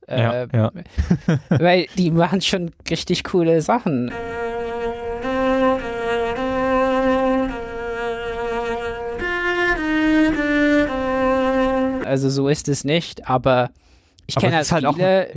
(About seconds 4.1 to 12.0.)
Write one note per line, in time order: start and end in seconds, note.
4.10 5.23 A#3
5.23 5.79 C4
5.80 6.36 A#3
6.36 7.49 C4
7.49 9.19 A#3
9.19 9.76 F4
9.76 10.32 D#4
10.35 10.88 D4
10.88 12.01 C4